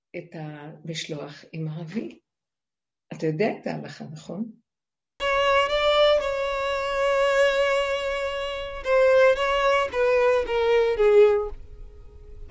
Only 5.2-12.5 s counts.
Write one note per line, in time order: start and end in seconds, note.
5.20 5.69 C#5
5.69 6.20 D5
6.20 8.83 C#5
8.84 9.36 C5
9.36 9.88 C#5
9.92 10.44 B4
10.46 10.96 A#4
10.96 11.49 G#4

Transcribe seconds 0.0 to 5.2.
את המשלוח עם ערבי? אתה יודע את ההלכה, נכון?